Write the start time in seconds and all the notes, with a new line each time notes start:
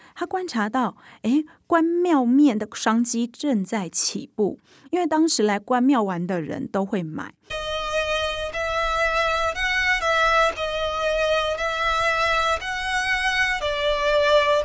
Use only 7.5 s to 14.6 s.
7.50 D#5
8.53 E5
9.54 F#5
10.01 E5
10.56 D#5
11.57 E5
12.60 F#5
13.60 D5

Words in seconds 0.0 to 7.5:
他观察到，诶，关庙面的商机正在起步，因为当时来关庙玩的人都会买。